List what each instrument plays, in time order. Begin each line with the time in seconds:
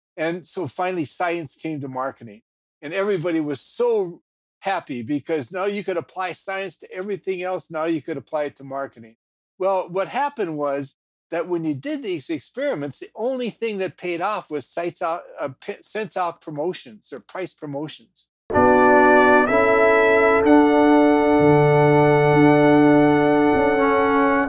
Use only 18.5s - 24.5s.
18.50 tuba B3, trombone D4, horn F#4, trumpet D5
19.46 tuba C#4, trombone E4, horn A4, trumpet E5
20.43 trombone D4, tuba D4, trumpet F#5
21.39 tuba D3
22.33 tuba D4
23.54 tuba C#4
23.77 trombone C#4